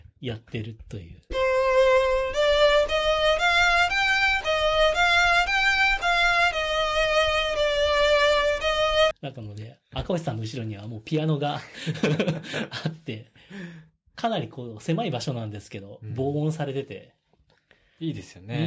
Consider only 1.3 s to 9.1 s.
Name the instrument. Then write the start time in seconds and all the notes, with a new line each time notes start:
violin
1.32 C5
2.33 D5
2.89 D#5
3.38 F5
3.89 G5
4.44 D#5
4.94 F5
5.46 G5
6.01 F5
6.52 D#5
7.55 D5
8.60 D#5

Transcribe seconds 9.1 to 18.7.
なので、赤星さんの後ろにはもうピアノがあって、かなりこう、狭い場所なんですけど、うん防音されてて、いいですようね。